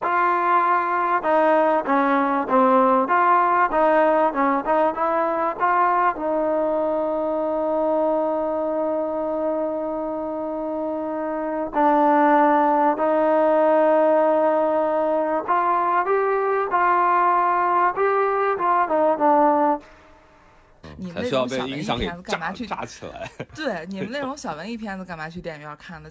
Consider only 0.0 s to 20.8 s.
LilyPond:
\new Staff \with { instrumentName = "trombone" } { \time 4/4 \tempo 4 = 97 f'2 dis'4 cis'4 | c'4 f'4 dis'4 cis'8 dis'8 | e'4 f'4 dis'2~ | dis'1~ |
dis'2. d'4~ | d'4 dis'2.~ | dis'4 f'4 g'4 f'4~ | f'4 g'4 f'8 dis'8 d'4 | }